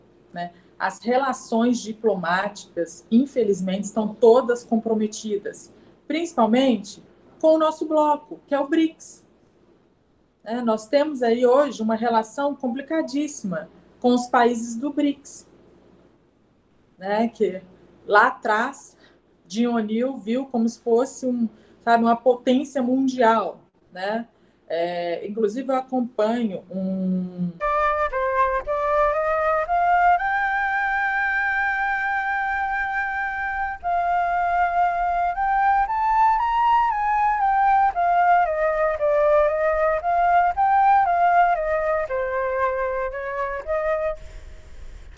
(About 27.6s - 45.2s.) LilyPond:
\new Staff \with { instrumentName = "flute" } { \time 4/4 \tempo 4 = 116 d''4 c''4 d''4 dis''4 | f''4 g''2.~ | g''1 | f''2. g''4 |
a''4 ais''4 gis''4 g''4 | f''4 dis''4 d''4 dis''4 | f''4 g''4 f''4 dis''4 | c''2 cis''4 dis''4 | }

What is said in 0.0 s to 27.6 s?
Né? As relações diplomáticas, infelizmente, estão todas comprometidas, principalmente com o nosso bloco, que é o BRICS. É, nós temos aí hoje uma relação complicadíssima com os países do BRICS, né? que lá atrás, Dionil viu como se fosse um, sabe, uma potência mundial né? É, inclusive, eu acompanho um